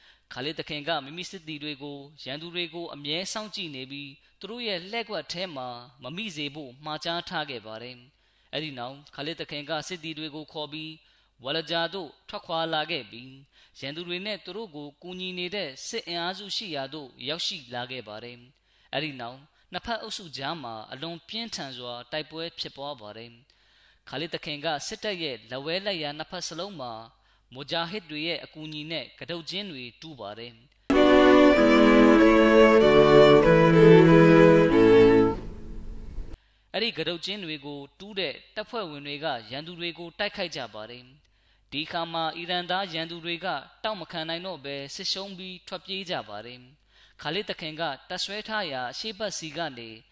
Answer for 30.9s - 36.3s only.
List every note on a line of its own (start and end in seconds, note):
30.90 31.52 B3
30.90 31.54 D4
30.90 31.55 F#4
30.90 32.18 D5
31.54 32.21 G#3
31.54 32.17 B3
31.54 32.80 E4
32.18 33.74 A3
32.18 32.82 A3
32.18 32.80 C#5
32.80 33.44 D3
32.80 33.42 F#4
32.80 33.41 D5
33.41 34.68 E3
33.41 35.31 E4
33.41 33.73 B4
33.73 33.91 G#3
33.73 34.05 A4
33.91 34.07 F#3
34.06 34.69 G#3
34.06 34.69 B4
34.68 35.31 A2
34.68 35.32 C#4
34.68 35.34 A4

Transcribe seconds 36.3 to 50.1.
အဲ့ဒီကဒုတ်ချင်းတွေကိုတူးတဲ့တပ်ဖွဲ့ဝင်တွေကရန်သူတွေကိုတိုက်ခိုက်ကြပါတယ်။ဒီခါမှာအီရန်သားရန်သူတွေကတောက်မခံနိုင်တော့ဘဲစစ်ရှုံးပြီးထွက်ပြေးကြပါတယ်။ခါလစ်တခင်ကတပ်ဆွဲထားရာရှေးဘက်စီကနေ